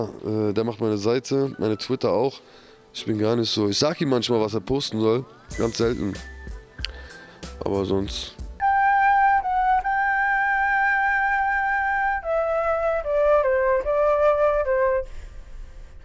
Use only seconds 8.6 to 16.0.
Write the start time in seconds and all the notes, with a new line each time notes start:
8.60 G5
9.41 F#5
9.83 G5
12.22 E5
13.03 D5
13.42 C5
13.84 D5
14.64 C5